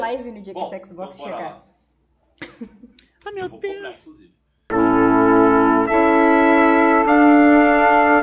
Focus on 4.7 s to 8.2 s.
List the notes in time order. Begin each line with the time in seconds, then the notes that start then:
4.70 A2 C#4 E4 A4
5.86 C#4 E4 A4 E5
7.05 D4 F5